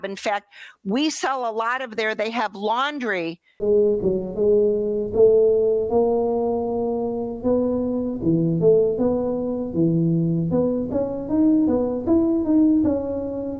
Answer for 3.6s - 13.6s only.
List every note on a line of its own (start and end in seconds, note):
3.60 3.98 G#3
4.02 4.35 F#3
4.35 5.12 G#3
5.13 5.89 A3
5.89 7.43 A#3
7.43 8.20 B3
8.22 8.60 E3
8.60 8.98 A3
8.98 9.73 B3
9.73 10.50 E3
10.51 10.89 B3
10.91 11.29 C#4
11.29 11.67 D#4
11.67 12.05 B3
12.06 12.44 E4
12.44 12.83 D#4
12.83 13.59 C#4